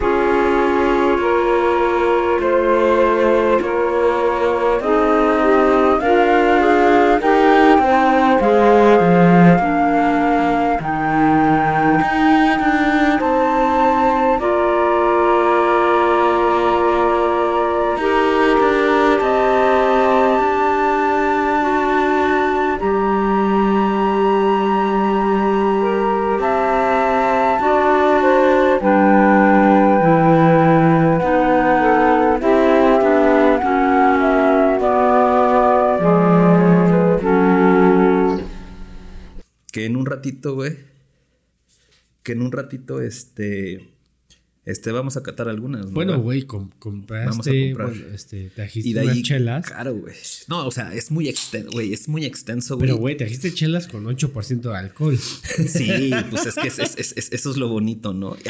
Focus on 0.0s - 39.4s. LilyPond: <<
  \new Staff \with { instrumentName = "flute" } { \time 4/4 \tempo 4 = 50 cis''2 c''4 cis''4 | dis''4 f''4 g''4 f''4~ | f''4 g''2 a''4 | ais''1 |
a''2. ais''4~ | ais''2 a''2 | g''2 fis''4 e''4 | fis''8 e''8 d''4. cis''16 b'16 a'4 | }
  \new Staff \with { instrumentName = "saxophone" } { \time 4/4 gis'4 ais'4 c''4 ais'4 | gis'8 g'8 f'4 ais'8 c''4. | ais'2. c''4 | d''2. ais'4 |
dis''4 d''2.~ | d''4. ais'8 e''4 d''8 c''8 | b'2~ b'8 a'8 g'4 | fis'2 gis'4 fis'4 | }
  \new Staff \with { instrumentName = "clarinet" } { \time 4/4 f'1 | dis'4 ais'8 gis'8 g'8 dis'8 gis'4 | d'4 dis'2. | f'2. g'4~ |
g'2 fis'4 g'4~ | g'2. fis'4 | d'4 e'4 dis'4 e'8 d'8 | cis'4 b4 gis4 cis'4 | }
  \new Staff \with { instrumentName = "cello" } { \time 4/4 cis'4 ais4 a4 ais4 | c'4 d'4 dis'8 c'8 gis8 f8 | ais4 dis4 dis'8 d'8 c'4 | ais2. dis'8 d'8 |
c'4 d'2 g4~ | g2 c'4 d'4 | g4 e4 b4 c'8 b8 | ais4 b4 f4 fis4 | }
>>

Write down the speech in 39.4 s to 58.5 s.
Que en un ratito, güey. Que en un ratito, este. Este, vamos a catar algunas. ¿no? Bueno, güey, compraste. Vamos a comprar. este, trajiste y de ahí, chelas. Claro, güey. No, o sea, es muy extenso, güey. Es muy extenso, güey. Pero, güey, trajiste chelas con 8% de alcohol. Sí, pues es que eso es lo bonito, ¿no?